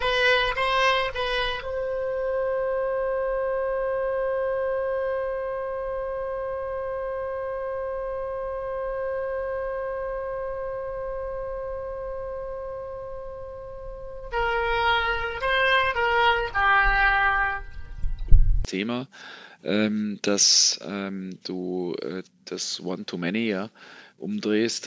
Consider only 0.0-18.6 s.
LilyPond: \new Staff \with { instrumentName = "oboe" } { \time 4/4 \tempo 4 = 109 b'4 c''4 b'4 c''4~ | c''1~ | c''1~ | c''1~ |
c''1~ | c''1~ | c''2 ais'2 | c''4 ais'4 g'2 | }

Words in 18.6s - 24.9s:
Thema, ähm, dass ähm, du äh, das One-to-Many ja, umdrehst